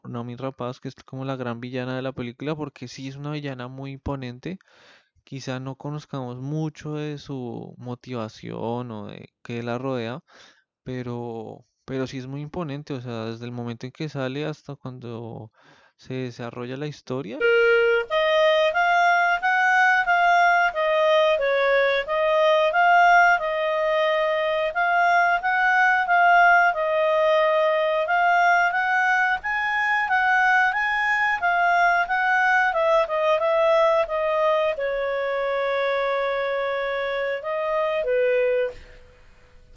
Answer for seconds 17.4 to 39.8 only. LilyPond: \new Staff \with { instrumentName = "clarinet" } { \time 4/4 \tempo 4 = 90 ais'4 dis''4 f''4 fis''4 | f''4 dis''4 cis''4 dis''4 | f''4 dis''2 f''4 | fis''4 f''4 dis''2 |
f''4 fis''4 gis''4 fis''4 | gis''4 f''4 fis''4 e''8 dis''8 | e''4 dis''4 cis''2~ | cis''2 dis''4 b'4 | }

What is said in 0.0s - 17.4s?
Naomi Rapaz, que es como la gran villana de la película, porque sí es una villana muy imponente. Quizá no conozcamos mucho de su motivación o de qué la rodea, pero, pero sí es muy imponente, o sea, desde el momento en que sale hasta cuando se desarrolla la historia